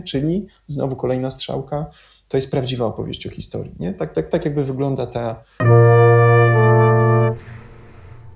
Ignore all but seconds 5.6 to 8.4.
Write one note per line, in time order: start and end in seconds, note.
5.60 7.31 A#2
5.60 6.50 A#3
5.60 7.35 F4
5.60 7.35 D5
6.50 7.36 A3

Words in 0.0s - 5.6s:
Czyli znowu kolejna strzałka, to jest prawdziwa opowieść o historii, nie? Tak, tak, tak jakby wygląda ta,